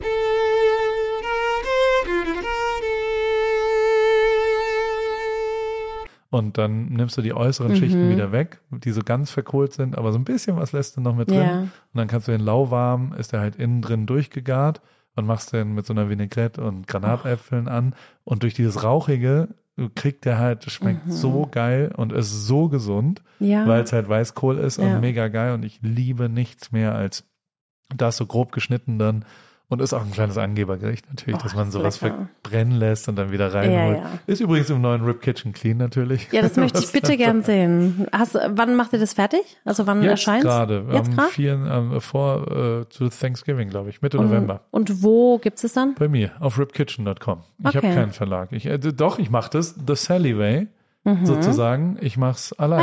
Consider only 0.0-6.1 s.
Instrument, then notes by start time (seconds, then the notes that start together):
violin
0.02 A4
1.22 A#4
1.64 C5
2.05 F4
2.25 E4
2.34 F4
2.42 A#4
2.81 A4